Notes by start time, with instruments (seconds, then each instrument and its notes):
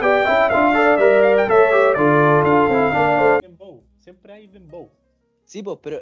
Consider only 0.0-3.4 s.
0.00 tuba B3, trombone G4, horn D5, trumpet G5
0.24 tuba C#4, trombone E4, horn E5
0.49 tuba D4, trombone F4, trumpet F5
0.73 trombone A4, horn D5
0.96 tuba G3, trombone A#4, trumpet E5
1.22 trumpet F5
1.37 trumpet G5
1.47 tuba A3, trombone A4, horn C#5, trumpet E5
1.72 trombone G4
1.93 tuba D3, trombone F4, horn A4, trumpet D5
2.43 tuba D4, trumpet F5
2.68 tuba C4, trombone E4
2.92 tuba A#3, trombone D4, horn D5
3.17 tuba A3, horn C5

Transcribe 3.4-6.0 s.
dembow. Siempre hay dembow. Sí, pues, pero